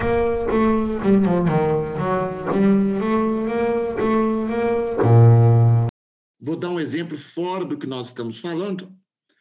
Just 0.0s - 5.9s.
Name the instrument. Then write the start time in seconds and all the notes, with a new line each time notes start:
double bass
0.00 A#3
0.50 A3
1.02 G3
1.25 F3
1.47 D#3
1.98 F#3
2.51 G3
3.00 A3
3.47 A#3
4.00 A3
4.49 A#3
5.02 A#2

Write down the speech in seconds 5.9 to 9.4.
Vou dar um exemplo fora do que nós estamos falando.